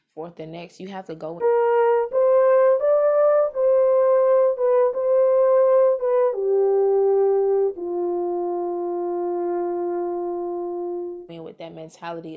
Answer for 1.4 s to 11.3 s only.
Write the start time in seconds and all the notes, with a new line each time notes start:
1.40 A#4
2.11 C5
2.80 D5
3.53 C5
4.57 B4
4.93 C5
5.99 B4
6.33 G4
7.76 F4